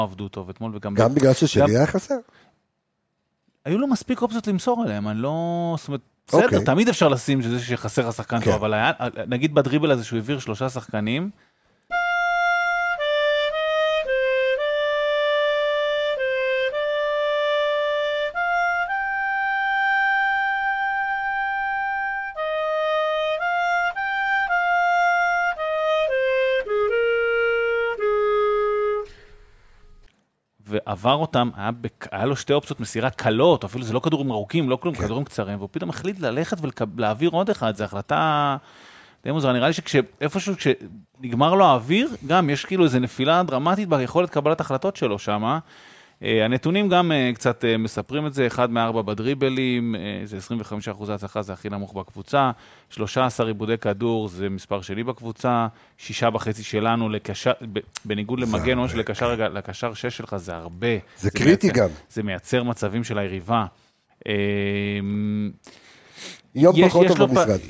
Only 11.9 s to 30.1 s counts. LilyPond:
\new Staff \with { instrumentName = "clarinet" } { \time 4/4 \tempo 4 = 112 f''2 d''4 dis''4 | c''4 d''2. | c''4 d''2. | f''4 g''2.~ |
g''2.~ g''8 dis''8~ | dis''4. f''4 g''4 f''8~ | f''4. dis''4 c''4 gis'8 | ais'2 gis'2 | }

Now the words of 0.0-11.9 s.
עבדו טוב אתמול, וגם... גם בגלל ששרי גם- היה חסר. היו לו מספיק אופציות למסור עליהם, אני לא... זאת אומרת, בסדר, אוקיי. תמיד אפשר לשים שזה שחסר לך שחקן כן. טוב, אבל היה, נגיד בדריבל הזה שהוא העביר שלושה שחקנים,